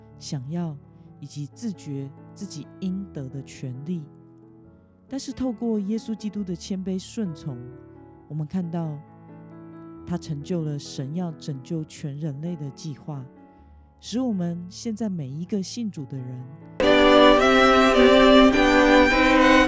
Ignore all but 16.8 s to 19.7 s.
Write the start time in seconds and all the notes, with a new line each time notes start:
16.80 B3 D4 G4 D5
17.37 C4 E5
17.94 B3 D5
18.09 C4
18.52 B3 D4 G5
19.09 C4 D#4 B4
19.41 F#5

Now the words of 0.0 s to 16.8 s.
想要以及自觉自己应得的权利。但是透过耶稣基督的谦卑顺从，我们看到他成就了神要拯救全人类的计划，使我们现在每一个信主的人